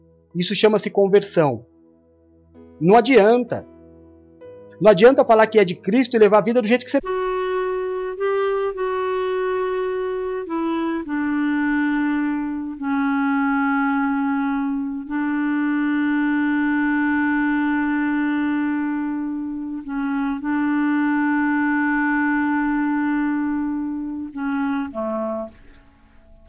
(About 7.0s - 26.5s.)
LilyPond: \new Staff \with { instrumentName = "clarinet" } { \time 4/4 \tempo 4 = 104 fis'2 g'4 fis'4~ | fis'2 e'4 d'4~ | d'2 cis'2~ | cis'2 d'2~ |
d'1~ | d'2~ d'16 cis'4 d'8.~ | d'1~ | d'2 cis'4 a4 | }